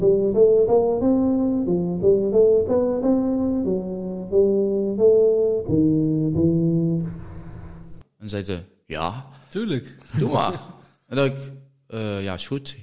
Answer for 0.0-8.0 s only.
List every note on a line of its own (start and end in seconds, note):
0.00 0.33 G3
0.34 0.67 A3
0.68 1.00 A#3
1.00 1.66 C4
1.66 1.99 F3
2.02 2.32 G3
2.32 2.65 A3
2.68 3.01 B3
3.02 3.65 C4
3.65 4.31 F#3
4.31 4.97 G3
4.98 5.64 A3
5.68 6.35 D#3
6.35 7.02 E3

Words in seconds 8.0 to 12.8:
En zeiden ze, ja. Tuurlijk. Doe maar. en dan ik, uh, ja, is goed.